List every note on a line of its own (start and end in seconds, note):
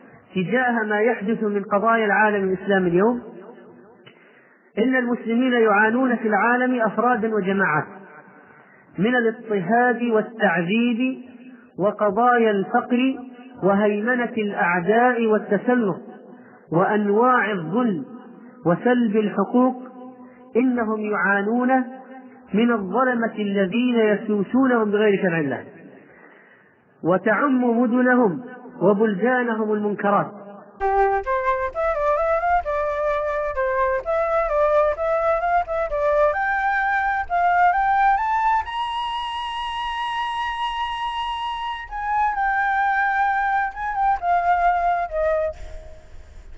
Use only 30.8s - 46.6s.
30.80 31.23 G4
31.25 31.71 C5
31.74 31.95 E5
31.95 32.17 D5
32.17 32.39 E5
32.39 32.63 F5
32.64 33.55 D5
33.55 34.01 C5
34.04 34.48 E5
34.48 34.95 D5
34.96 35.40 E5
35.40 35.63 F5
35.66 35.89 E5
35.90 36.33 D5
36.33 37.25 G5
37.29 37.72 F5
37.72 38.16 G5
38.16 38.62 A5
38.65 41.88 A#5
41.89 42.34 G#5
42.34 43.72 G5
43.73 43.95 G#5
43.95 44.18 G5
44.20 45.08 F5
45.08 45.55 D#5